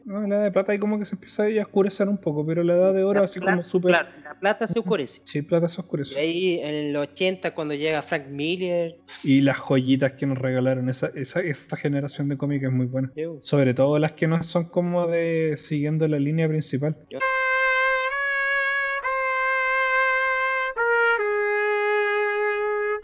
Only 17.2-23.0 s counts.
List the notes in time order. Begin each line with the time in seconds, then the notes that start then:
17.20 C5
18.10 C#5
19.03 C5
20.76 A#4
21.18 G#4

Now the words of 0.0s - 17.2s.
No, la edad de plata ahí como que se empieza a oscurecer un poco, pero la edad de oro La así como súper... Claro, la plata se oscurece. Sí, plata se Y oscurece. ahí en los 80 cuando llega Frank Miller, Y las joyitas que nos regalaron esa, esa, esa generación de cómics es muy buena. Sobre todo las que no son como de siguiendo la línea principal.